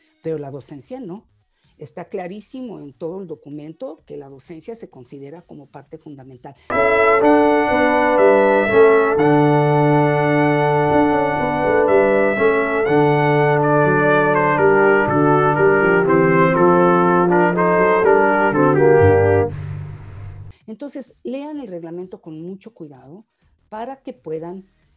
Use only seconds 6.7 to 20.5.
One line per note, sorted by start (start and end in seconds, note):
6.70 7.21 C#4
6.70 7.19 E4
6.70 7.68 A4
6.70 7.20 E5
7.20 8.68 D4
7.20 7.70 D4
7.20 8.17 F#5
7.68 8.17 B3
7.68 8.66 B4
8.17 8.67 G3
8.17 9.16 E5
8.66 9.15 A3
8.66 9.17 C#4
8.66 11.36 A4
9.15 10.87 D3
9.15 12.35 D4
9.15 11.87 F#5
10.92 11.11 D4
11.11 11.36 C#4
11.39 11.64 B3
11.39 12.38 B4
11.65 11.88 A3
11.87 12.37 G3
11.87 12.85 E5
12.35 12.87 A3
12.35 12.85 C#4
12.35 14.59 A4
12.85 13.84 D3
12.85 16.04 D4
12.85 13.59 F#5
13.62 14.34 D5
13.84 14.58 F#3
14.34 14.58 C5
14.58 15.07 G3
14.58 15.06 G4
14.58 15.07 A#4
15.06 15.56 D3
15.06 15.55 F#4
15.06 15.55 A4
15.55 15.81 G3
15.55 16.50 G4
15.55 16.04 A#4
15.81 16.06 F3
16.04 16.55 E3
16.04 17.27 C4
16.04 16.55 C5
16.50 17.49 F4
16.50 17.29 A4
16.56 17.77 F3
17.29 17.53 D4
17.29 17.55 A#4
17.52 18.03 D#4
17.52 18.26 A4
17.52 18.04 C5
17.77 18.02 F#3
18.02 18.51 G3
18.02 18.53 D4
18.02 18.53 A#4
18.28 18.52 G4
18.51 18.99 D3
18.51 18.77 C4
18.51 19.02 F#4
18.51 18.74 A4
18.74 19.50 A#3
18.74 19.48 G4
18.99 19.48 G2
18.99 19.51 D4